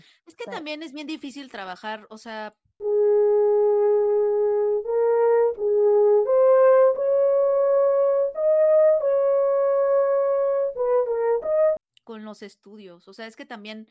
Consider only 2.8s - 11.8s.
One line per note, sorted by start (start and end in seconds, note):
2.80 4.84 G#4
4.84 5.53 A#4
5.57 6.25 G#4
6.25 6.94 C5
6.95 8.33 C#5
8.34 9.00 D#5
9.00 10.73 C#5
10.75 11.06 B4
11.06 11.41 A#4
11.42 11.76 D#5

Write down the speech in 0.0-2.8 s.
Es que Sí. también es bien difícil trabajar, o sea,